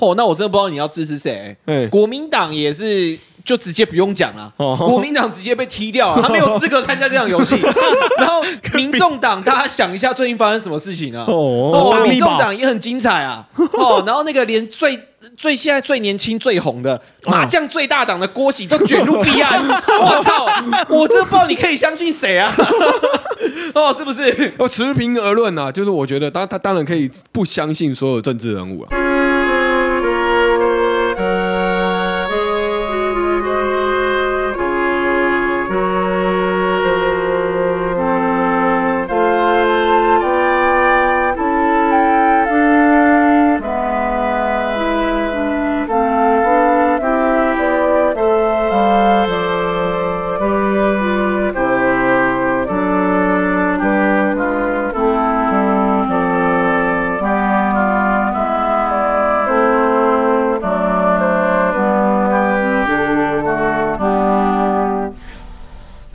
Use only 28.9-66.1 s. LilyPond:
<<
  \new Staff \with { instrumentName = "flute" } { \time 4/4 \tempo 4 = 53 cis''2 fis''4 dis''4~ | dis''4 cis''2 c''4~ | c''4 f''8 a''8 g''4 a''8 g''8 | f''4 e''2 f''4 |
e''8 d''8 e''8 f''8 d''2 | c''4 d''4 b'4 a'4 | d''2 e''8 d''8 c''4 | d''8 c''8 b'4 a'4 g'4 | }
  \new Staff \with { instrumentName = "oboe" } { \time 4/4 gis'4 ais'8 c''8 cis''2 | c''4 gis'4 ais'2 | a'4 c''4 d''4 a'4~ | a'4 b'2 a'4 |
g'4 c''2 b'4 | g'4 a'4 g'8 f'8 e'4 | a'4 g'8 f'8 e'2 | d'4. g'4 fis'8 d'4 | }
  \new Staff \with { instrumentName = "clarinet" } { \time 4/4 f'2 ais'4 gis'8 fis'16 f'16 | fis'4 f'4 fis'2 | c'4 f'2 e'4 | d'4 b4 e'8 d'8 c'8 d'8 |
e'4 a'2 g'8 f'8 | e'4 d'2 c'4~ | c'4 b2 c'4 | a4 b8. c'16 d'8 a8 b4 | }
  \new Staff \with { instrumentName = "bassoon" } { \time 4/4 cis'8 c'8 ais4 fis4 gis4~ | gis4 cis4 fis4 f4~ | f4 a4 b4 cis'4 | d'4 gis2 a8 b8 |
c'8 b8 a8 g8 f4 g4 | c4 fis4 g8 gis8 a8 g8 | f4 g4 gis4 a4 | fis4 g4 d4 g4 | }
>>